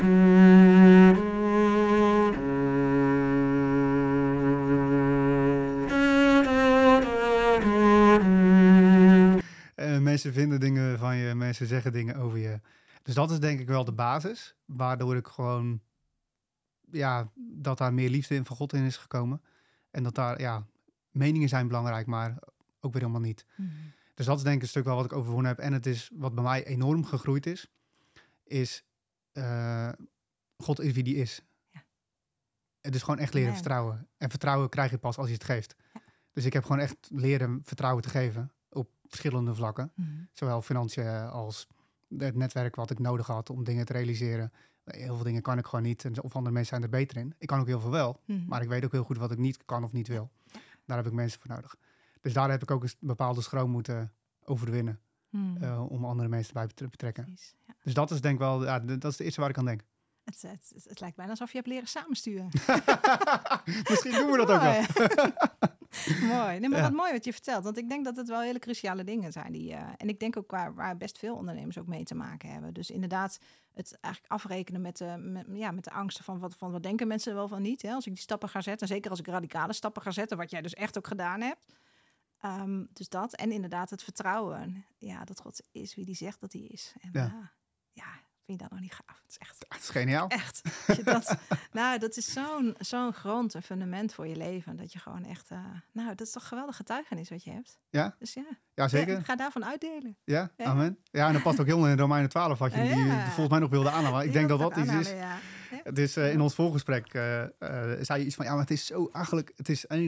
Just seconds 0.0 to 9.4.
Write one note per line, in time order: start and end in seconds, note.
0.00 1.14 F#3
1.14 2.32 G#3
2.35 5.88 C#3
5.89 6.44 C#4
6.44 7.02 C4
7.02 7.61 A#3
7.63 8.20 G#3
8.20 9.37 F#3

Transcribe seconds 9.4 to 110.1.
Eh, mensen vinden dingen van je, mensen zeggen dingen over je. Dus dat is denk ik wel de basis, waardoor ik gewoon, ja, dat daar meer liefde in van God in is gekomen. En dat daar, ja, meningen zijn belangrijk, maar ook weer helemaal niet. Mhm. Dus dat is denk ik een stuk wel wat ik overwonnen heb. En het is wat bij mij enorm gegroeid is, is eh, God is wie die is. Het is gewoon echt leren vertrouwen. En vertrouwen krijg je pas als je het geeft. Ja. Dus ik heb gewoon echt leren vertrouwen te geven op verschillende vlakken. Mhm. Zowel financiën als het netwerk wat ik nodig had om dingen te realiseren. Heel veel dingen kan ik gewoon niet. Of andere mensen zijn er beter in. Ik kan ook heel veel wel. Mhm. Maar ik weet ook heel goed wat ik niet kan of niet wil. Daar heb ik mensen voor nodig. Dus daar heb ik ook een bepaalde schroom moeten overwinnen. Mhm. eh, om andere mensen bij te betrekken. Precies, ja. Dus dat is denk ik wel, ja, dat is de eerste waar ik aan denk. Het, het, lijkt bijna alsof je hebt leren samensturen. Misschien doen we dat ook wel. Mooi. Nee, maar Ja. wat mooi wat je vertelt. Want ik denk dat het wel hele cruciale dingen zijn. Die, eh, en ik denk ook waar, waar best veel ondernemers ook mee te maken hebben. Dus inderdaad, het eigenlijk afrekenen met de, met, ja, met de angsten van wat, van wat denken mensen wel van niet. Hè? Als ik die stappen ga zetten, en zeker als ik radicale stappen ga zetten, wat jij dus echt ook gedaan hebt. Ehm, dus dat. En inderdaad het vertrouwen. Ja, dat God is wie die zegt dat hij is. En Ja. ja, ja vind je dat nog niet gaaf? Het is echt, Het is geniaal. echt. dat, nou, dat is zo'n zo'n grond, een fundament voor je leven. Dat je gewoon echt, eh, nou, dat is toch geweldig getuigenis wat je hebt. Ja? Dus ja, Ja, zeker. ja, ga daarvan uitdelen. Ja, Ja. amen. Ja, en dat past ook helemaal in Romeinen 12, wat je die, volgens mij nog wilde aanhalen. Ik denk dat dat iets is. Het is eh, in ons voorgesprek, eh, zei je iets van, ja, maar het is zo eigenlijk, het is aan de ene